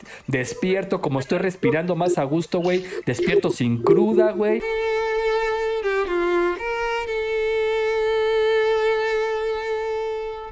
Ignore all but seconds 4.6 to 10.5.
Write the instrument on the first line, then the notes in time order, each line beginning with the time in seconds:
violin
4.60 A4
5.82 G4
6.07 F4
6.58 A#4
7.06 A4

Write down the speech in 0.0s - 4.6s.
Despierto, como estoy respirando más a gusto, güey. Despierto sin cruda, güey.